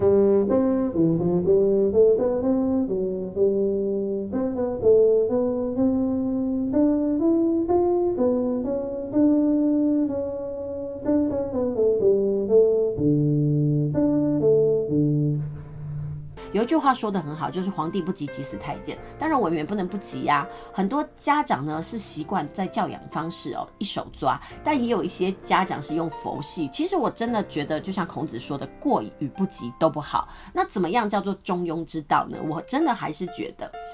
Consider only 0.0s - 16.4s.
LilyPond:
\new Staff \with { instrumentName = "tuba" } { \time 4/4 \tempo 4 = 125 g4 c'4 e8 f8 g4 | a8 b8 c'4 fis4 g4~ | g4 c'8 b8 a4 b4 | c'2 d'4 e'4 |
f'4 b4 cis'4 d'4~ | d'4 cis'2 d'8 cis'8 | b8 a8 g4 a4 d4~ | d4 d'4 a4 d4 | }